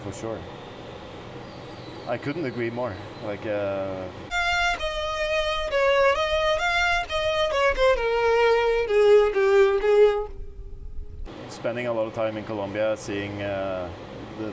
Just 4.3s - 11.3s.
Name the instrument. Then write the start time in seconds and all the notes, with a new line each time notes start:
violin
4.30 F5
4.79 D#5
5.70 C#5
6.15 D#5
6.58 F5
7.09 D#5
7.51 C#5
7.76 C5
7.96 A#4
8.86 G#4
9.33 G4
9.81 G#4